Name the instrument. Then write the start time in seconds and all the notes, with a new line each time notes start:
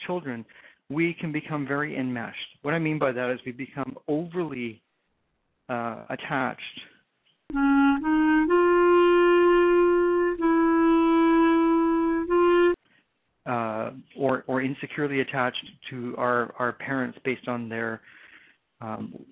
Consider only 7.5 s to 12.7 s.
clarinet
7.50 C#4
8.00 D#4
8.46 F4
10.37 E4
12.27 F4